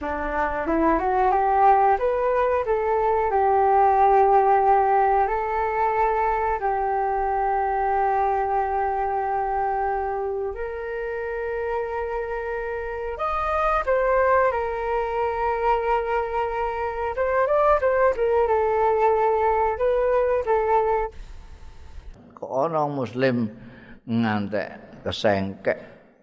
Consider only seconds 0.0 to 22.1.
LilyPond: \new Staff \with { instrumentName = "flute" } { \time 4/4 \tempo 4 = 91 d'4 e'8 fis'8 g'4 b'4 | a'4 g'2. | a'2 g'2~ | g'1 |
ais'1 | dis''4 c''4 ais'2~ | ais'2 c''8 d''8 c''8 ais'8 | a'2 b'4 a'4 | }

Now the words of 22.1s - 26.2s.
Kok orang muslim ngantek kesengkek